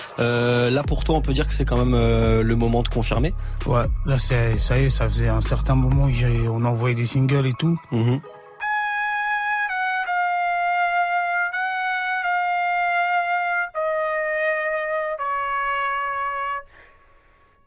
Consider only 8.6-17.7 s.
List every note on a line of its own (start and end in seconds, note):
8.60 9.69 G#5
9.69 10.05 F#5
10.06 11.52 F5
11.52 12.23 F#5
12.23 13.70 F5
13.74 15.18 D#5
15.18 16.65 C#5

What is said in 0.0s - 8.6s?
Euh, là, pour toi, on peut dire que c'est quand même euh, le moment de confirmer. Ouais, là c'est ça y est, ça faisait un certain moment que on a envoyé des singles et tout. Mhm.